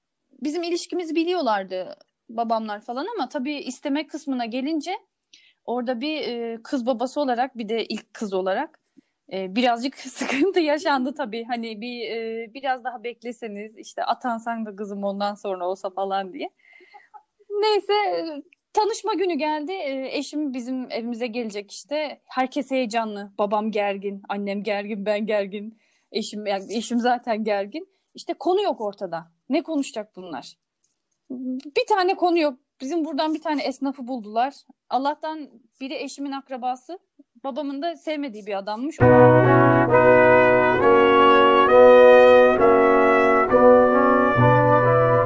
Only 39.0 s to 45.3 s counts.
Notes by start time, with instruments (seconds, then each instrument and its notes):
39.00 tuba B2, trombone B3, horn D#4, trumpet F#4
39.44 trombone C#4, horn E4
39.87 tuba B3, trombone D#4, horn F#4, trumpet B4
40.80 tuba A#3, trombone C#4, trumpet C#5
41.67 tuba B3, trombone B3, trumpet D#5
42.56 tuba A#3, trombone C#4, trumpet E5
43.49 tuba B3, trombone B3, trumpet D5
43.91 trombone C#4
44.35 tuba B2, trombone D4, horn B4
44.84 trombone E4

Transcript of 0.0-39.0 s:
bizim ilişkimizi biliyorlardı babamlar falan ama tabii isteme kısmına gelince orada bir e, kız babası olarak bir de ilk kız olarak e, birazcık sıkıntı yaşandı tabii. Hani bir e, biraz daha bekleseniz işte atansan da kızım ondan sonra olsa falan diye. Neyse tanışma günü geldi. E, eşim bizim evimize gelecek işte. Herkes heyecanlı. Babam gergin, annem gergin, ben gergin. Eşim yani eşim zaten gergin. İşte konu yok ortada. Ne konuşacak bunlar? Bir tane konu yok. Bizim buradan bir tane esnafı buldular. Allah'tan biri eşimin akrabası. Babamın da sevmediği bir adammış.